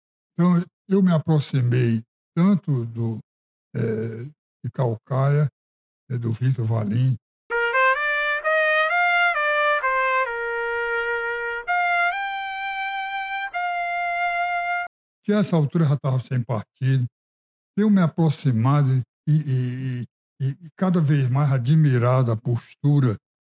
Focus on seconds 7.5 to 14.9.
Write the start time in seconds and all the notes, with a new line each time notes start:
7.50 A#4
7.73 C5
7.94 D5
8.43 D#5
8.89 F5
9.34 D5
9.82 C5
10.25 A#4
11.67 F5
12.11 G5
13.53 F5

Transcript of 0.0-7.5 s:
Então, eu me aproximei tanto do, é, de Calcaia, é, do Vitor Valim,